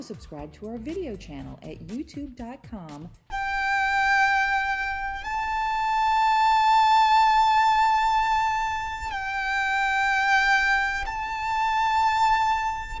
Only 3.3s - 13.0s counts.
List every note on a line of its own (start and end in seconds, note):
3.30 5.24 G5
5.24 9.11 A5
9.11 11.04 G5
11.06 12.99 A5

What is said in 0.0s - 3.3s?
subscribe to our video channel at youtube.com